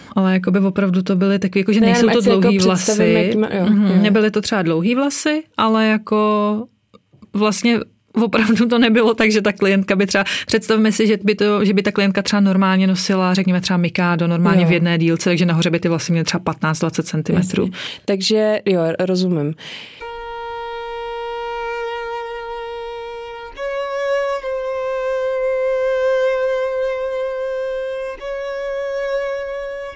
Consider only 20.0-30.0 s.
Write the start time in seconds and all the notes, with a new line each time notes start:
20.00 A#4
23.56 C#5
24.42 C5
28.20 C#5